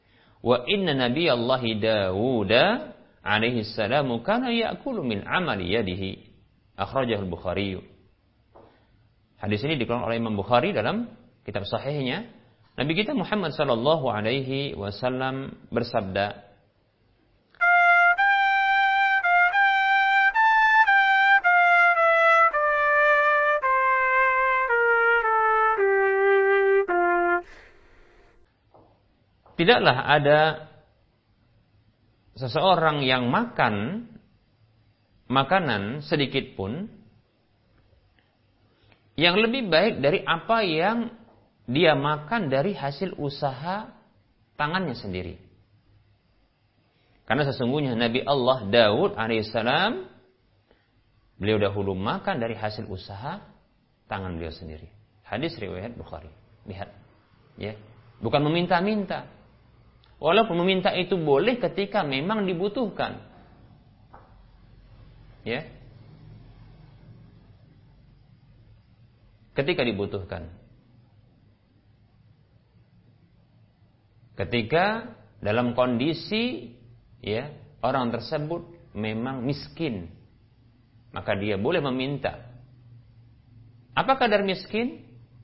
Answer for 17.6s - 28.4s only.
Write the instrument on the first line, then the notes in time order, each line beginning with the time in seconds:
trumpet
17.60 F5
18.17 G5
19.23 F5
19.51 G5
20.33 A5
20.85 G5
21.43 F5
21.95 E5
22.52 D5
23.62 C5
24.68 A#4
25.23 A4
25.77 G4
26.88 F4